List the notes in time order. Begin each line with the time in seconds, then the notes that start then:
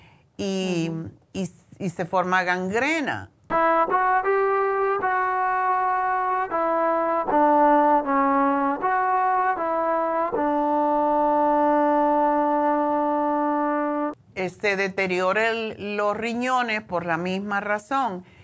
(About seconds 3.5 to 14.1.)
3.50 E4
3.90 F#4
4.24 G4
5.01 F#4
6.50 E4
7.30 D4
8.04 C#4
8.81 F#4
9.56 E4
10.35 D4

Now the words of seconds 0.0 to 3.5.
y, se forma gangrena.